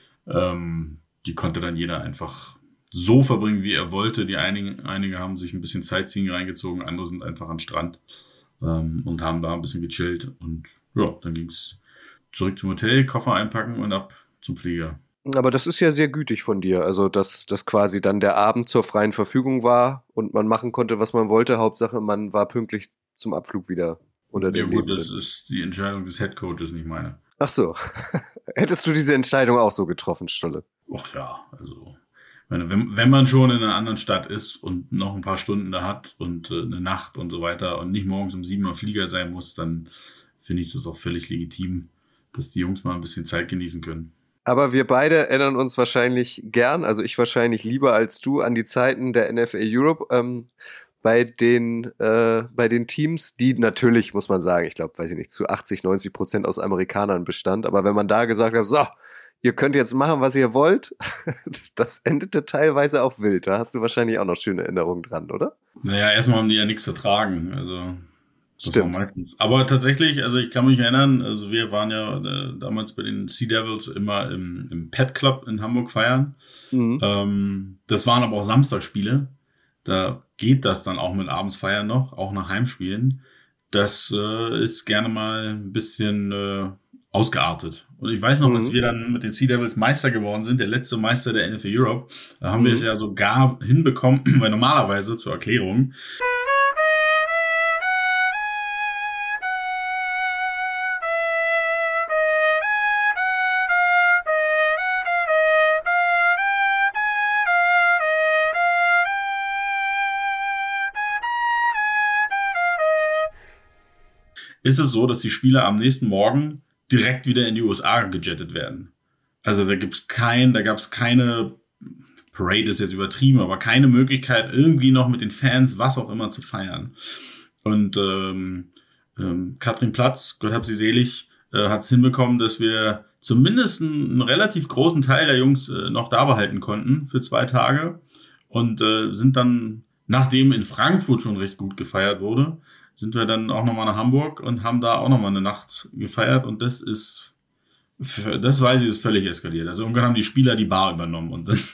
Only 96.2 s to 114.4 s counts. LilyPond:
\new Staff \with { instrumentName = "trumpet" } { \time 4/4 \tempo 4 = 112 b'8 cis''8 dis''4 e''4 fis''4 | gis''2 fis''2~ | fis''4 e''2 dis''4 | gis''4 fis''4 f''4 dis''4 |
fis''8 f''8 dis''4 f''4 g''4 | gis''4 f''4 dis''4 f''4 | g''2.~ g''8 gis''8 | ais''4 gis''4 g''8 f''8 dis''4 | }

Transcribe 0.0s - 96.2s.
Ähm, die konnte dann jeder einfach so verbringen, wie er wollte. Die einigen, einige haben sich ein bisschen Sightseeing reingezogen, andere sind einfach den Strand ähm, und haben da ein bisschen gechillt. Und ja, dann ging's zurück zum Hotel, Koffer einpacken und ab zum Flieger. Aber das ist ja sehr gütig von dir, also dass das quasi dann der Abend zur freien Verfügung war und man machen konnte, was man wollte. Hauptsache, man war pünktlich zum Abflug wieder unter dem Ja gut, das ist die Entscheidung des Head Coaches, nicht meine. Ach so. Hättest du diese Entscheidung auch so getroffen, Stolle? Ach ja, also wenn, wenn man schon in einer anderen Stadt ist und noch ein paar Stunden da hat und äh, eine Nacht und so weiter und nicht morgens um sieben Uhr Flieger sein muss, dann finde ich das auch völlig legitim, dass die Jungs mal ein bisschen Zeit genießen können. Aber wir beide erinnern uns wahrscheinlich gern, also ich wahrscheinlich lieber als du, an die Zeiten der NFL Europe. Ähm, bei den, äh, bei den Teams, die natürlich, muss man sagen, ich glaube, weiß ich nicht, zu 80, 90 Prozent aus Amerikanern bestand. Aber wenn man da gesagt hat, so, ihr könnt jetzt machen, was ihr wollt. Das endete teilweise auch wild. Da hast du wahrscheinlich auch noch schöne Erinnerungen dran, oder? Naja, erstmal haben die ja nichts vertragen. Also Stimmt. meistens. Aber tatsächlich, also ich kann mich erinnern, also wir waren ja äh, damals bei den Sea Devils immer im, im Pet Club in Hamburg feiern. Mhm. Ähm, das waren aber auch Samstagsspiele. Da geht das dann auch mit abends feiern noch, auch nach Heimspielen. Das äh, ist gerne mal ein bisschen äh, ausgeartet. Und ich weiß noch, mhm. als wir dann mit den Sea Devils Meister geworden sind, der letzte Meister der NFL Europe, da haben mhm. wir es ja sogar hinbekommen, weil normalerweise, zur Erklärung,